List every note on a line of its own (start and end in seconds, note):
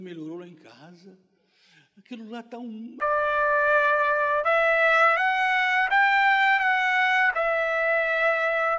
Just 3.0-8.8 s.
3.00 4.44 D5
4.44 5.16 E5
5.17 5.89 F#5
5.90 6.59 G5
6.59 7.31 F#5
7.34 8.78 E5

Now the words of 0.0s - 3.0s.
melhorou lá em casa. Aquilo lá está um.